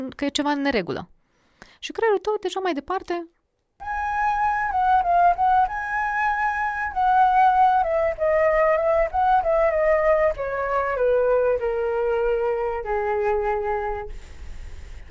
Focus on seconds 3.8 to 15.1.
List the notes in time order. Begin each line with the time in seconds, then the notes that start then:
3.80 G#5
4.71 F#5
5.03 F5
5.35 F#5
5.67 G#5
6.92 F#5
7.83 E5
8.17 D#5
8.77 E5
9.11 F#5
9.42 E5
9.70 D#5
10.36 C#5
10.96 B4
11.59 A#4
12.83 G#4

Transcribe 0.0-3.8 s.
că e ceva în neregulă. Și creierul tău deja mai departe